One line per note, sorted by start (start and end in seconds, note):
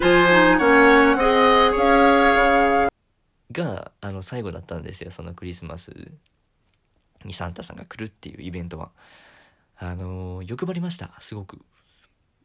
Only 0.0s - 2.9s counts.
0.00 0.59 F3
0.00 0.28 F4
0.00 0.56 C5
0.00 0.57 G#5
0.31 0.59 D#4
0.57 1.15 A#3
0.57 1.18 C#4
0.57 1.16 C#5
0.57 1.74 F#5
1.15 1.73 C4
1.15 2.89 G#4
1.15 1.71 D#5
1.71 2.34 C#4
1.71 2.88 C#5
1.71 2.89 F5
2.35 2.89 C#3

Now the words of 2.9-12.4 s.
が、あの、最後だったんですよ、そのクリスマスにサンタさんが来るっていうイベントは。あの欲張りました、すごく。